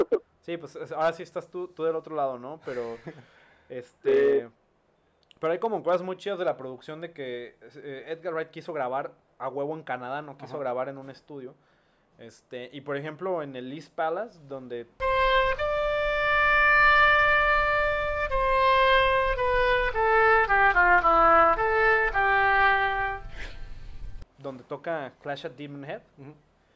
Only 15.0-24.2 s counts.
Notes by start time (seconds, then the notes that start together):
15.00 C5
15.58 D5
18.30 C5
19.36 B4
19.94 A4
20.48 G4
20.74 F4
21.02 E4
21.56 A4
22.13 G4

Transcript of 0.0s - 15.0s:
Sí, pues es- ahora sí estás tú, tú del otro lado, ¿no? Pero, este, pero hay como cosas muy chidas de la producción de que eh, Edgar Wright quiso grabar a huevo en Canadá, no quiso Ajá. grabar en un estudio. Este, y por ejemplo en el East Palace, donde,